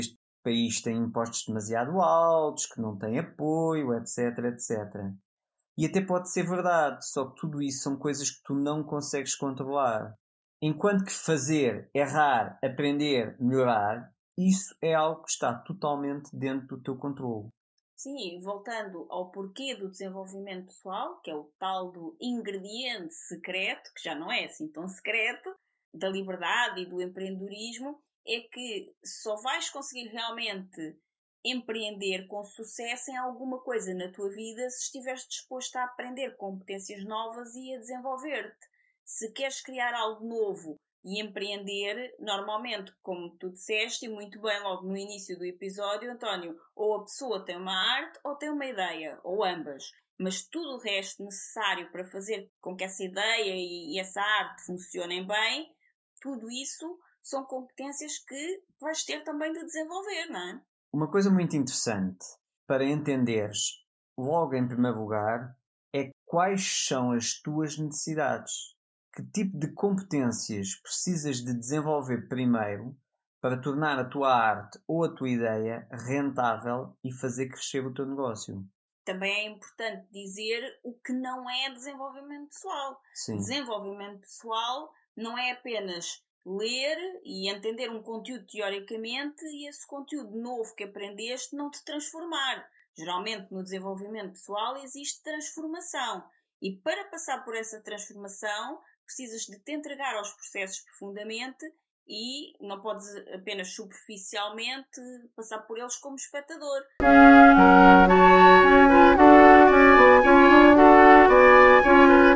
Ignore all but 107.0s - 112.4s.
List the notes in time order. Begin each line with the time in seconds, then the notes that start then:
107.00 C#4 G#4 F5
107.53 F#3 A#4 F#5
108.06 F#4 C#5 A5
108.62 C#4 G#5
108.89 F4 B4
109.15 D4 F#4 A4 F#5
109.66 C#4 D5 G#5
109.96 B3
110.23 C#4 F4 C#5
110.49 D4
110.74 F#4 A4 F#5
111.27 B3 D5 G#5
111.83 C#4 F4 C#5
112.08 B4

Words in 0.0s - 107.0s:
este país tem impostos demasiado altos, que não tem apoio, etc, etc. E até pode ser verdade, só que tudo isso são coisas que tu não consegues controlar. Enquanto que fazer, errar, aprender, melhorar, isso é algo que está totalmente dentro do teu controle. Sim, voltando ao porquê do desenvolvimento pessoal, que é o tal do ingrediente secreto, que já não é assim tão secreto, da liberdade e do empreendedorismo, é que só vais conseguir realmente empreender com sucesso em alguma coisa na tua vida se estiveres disposto a aprender competências novas e a desenvolver-te. Se queres criar algo novo e empreender, normalmente, como tu disseste e muito bem logo no início do episódio, António, ou a pessoa tem uma arte ou tem uma ideia, ou ambas. Mas tudo o resto necessário para fazer com que essa ideia e essa arte funcionem bem, tudo isso são competências que vais ter também de desenvolver, não é? Uma coisa muito interessante para entenderes, logo em primeiro lugar, é quais são as tuas necessidades. Que tipo de competências precisas de desenvolver primeiro para tornar a tua arte ou a tua ideia rentável e fazer crescer o teu negócio. Também é importante dizer o que não é desenvolvimento pessoal. Sim. Desenvolvimento pessoal não é apenas ler e entender um conteúdo teoricamente e esse conteúdo novo que aprendeste não te transformar. Geralmente no desenvolvimento pessoal existe transformação e para passar por essa transformação precisas de te entregar aos processos profundamente e não podes apenas superficialmente passar por eles como espectador.